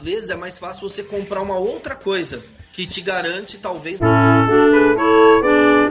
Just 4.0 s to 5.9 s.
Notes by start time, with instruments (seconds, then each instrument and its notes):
4.00 tuba A2, clarinet C#4, horn E4, trumpet A4
4.46 tuba A3, clarinet D4, horn F#4
4.72 horn G#4, trumpet B4
4.94 clarinet E4, horn A4, trumpet C#5
5.41 tuba B3, clarinet D4, horn G#4, trumpet D5